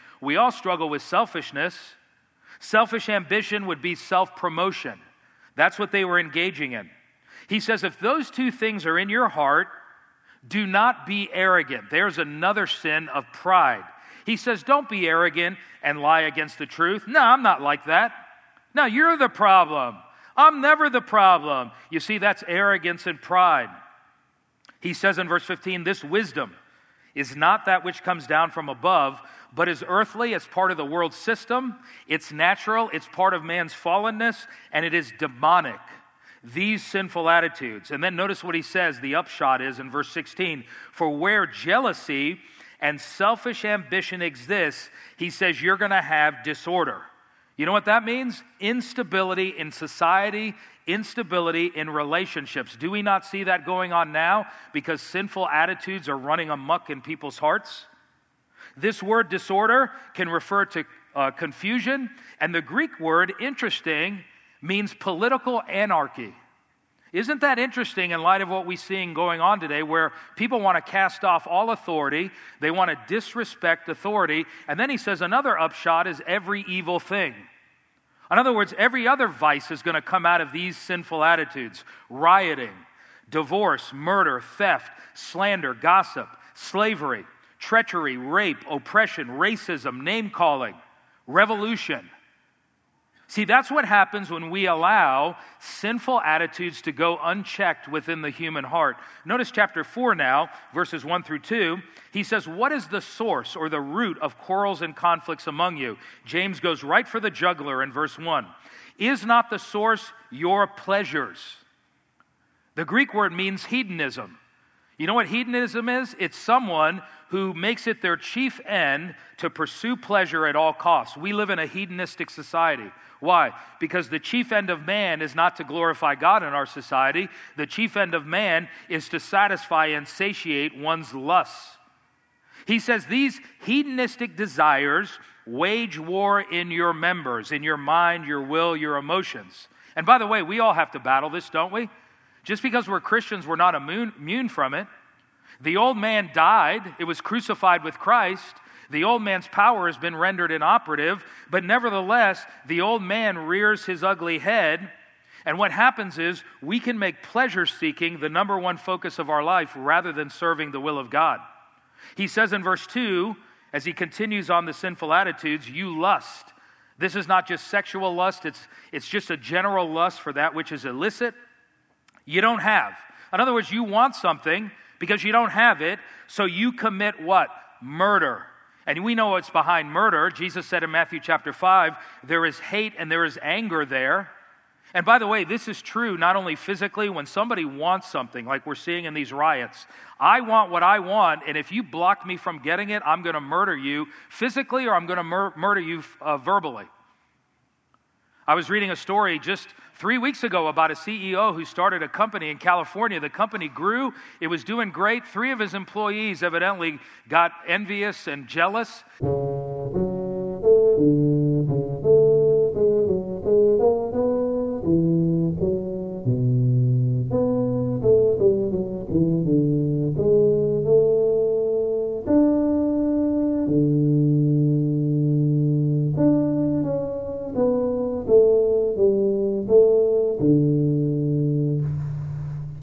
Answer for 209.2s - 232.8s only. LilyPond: \new Staff \with { instrumentName = "tuba" } { \time 4/4 \tempo 4 = 85 cis4 fis4 a8 d4 cis8 | a4 gis8 fis8 gis8 ais8 b4 | e4 fis4 b,4. b8~ | b8 a8 g8 fis8 e8 d4 gis8~ |
gis8 a2 d'4.~ | d'8 d2.~ d8 | d'4 cis'4 b4 a4 | g4 a4 d2 | }